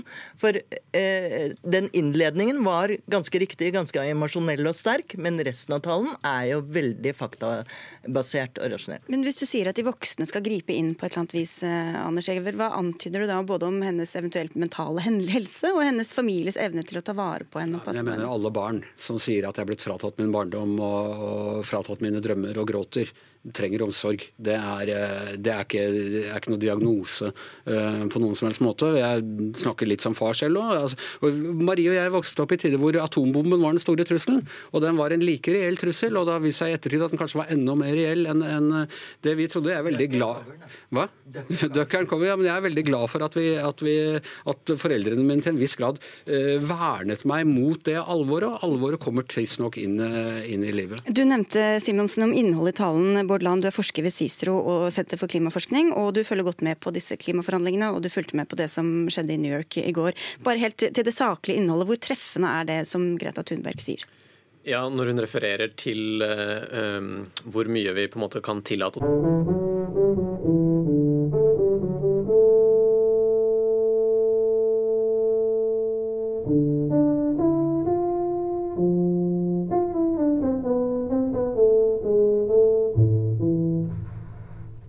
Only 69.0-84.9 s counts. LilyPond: \new Staff \with { instrumentName = "tuba" } { \time 4/4 \tempo 4 = 129 d8 e8 fis4 g8 fis8 e4 | d4 a8 g8 fis8 g8 a4~ | a1~ | a1 |
d4 d'4 e'4 f'4~ | f'4 f2 f'8 e'8 | d'8 c'8 b4 c'8 b8 a4 | gis4 a4 a,4 e4 | }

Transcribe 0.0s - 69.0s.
For eh, den innledningen var ganske riktig, ganske emosjonell og sterk, men resten av talen er jo veldig faktabasert og rasjonell. Men hvis du sier at de voksne skal gripe inn på et eller annet vis, eh, Anders Egever, hva antyder du da både om hennes eventuelt mentale helse og hennes families evne til å ta vare på henne? og passe Jeg mener henne? alle barn som sier at jeg er blitt fratatt min barndom og, og fratatt mine drømmer og gråter, trenger omsorg. Det er, eh, det er, ikke, det er ikke noe diagnose uh, på noen som helst måte. Jeg snakker litt som far selv òg. Altså, Marie og jeg vokste opp i tider hvor atombomben var den store trusselen. Og den var en like reell trussel, og det har vist seg i ettertid at den kanskje var enda mer reell enn enn det vi trodde. Jeg er veldig glad Hva? Døkkeren kommer, ja. Men jeg er veldig glad for at, vi, at, vi, at foreldrene mine til en viss grad uh, vernet meg mot det alvoret, og alvoret kommer tidsnok inn, eh, inn i livet. Du nevnte Simonsen om innholdet i talen. Bård Land, du er forsker ved CICERO og Senter for klimaforskning, og du følger godt med på disse klimaforhandlingene, og du fulgte med på det som skjedde i New York i går. Bare helt til det saklige innholdet, hvor treffende er det som Greta Thunberg sier? Ja, Når hun refererer til uh, um, hvor mye vi på en måte kan tillate